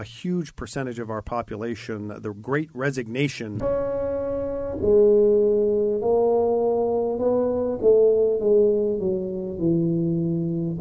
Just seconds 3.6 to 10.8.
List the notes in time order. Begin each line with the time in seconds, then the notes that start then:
3.60 C#4
4.81 G#3
6.01 A#3
7.18 B3
7.81 A3
8.40 G#3
8.99 F#3
9.58 E3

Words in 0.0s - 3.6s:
huge percentage of our population, the great resignation,